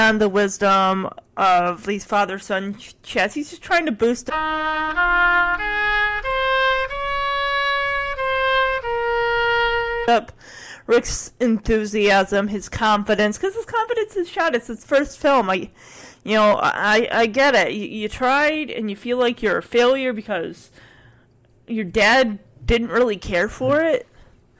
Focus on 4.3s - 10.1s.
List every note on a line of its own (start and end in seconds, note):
4.30 4.95 D#4
4.95 5.58 F4
5.58 6.22 G#4
6.23 6.87 C5
6.89 8.17 C#5
8.17 8.81 C5
8.82 10.08 A#4